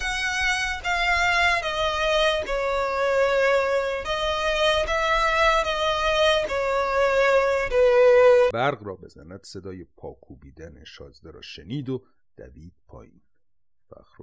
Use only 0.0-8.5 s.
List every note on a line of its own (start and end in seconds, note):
0.00 0.80 F#5
0.84 1.61 F5
1.61 2.43 D#5
2.46 4.05 C#5
4.05 4.86 D#5
4.87 5.64 E5
5.64 6.45 D#5
6.48 7.70 C#5
7.70 8.51 B4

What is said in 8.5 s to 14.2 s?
برق را بزند صدای پاکوبیدن شازده را شنید و دوید پایین. فخر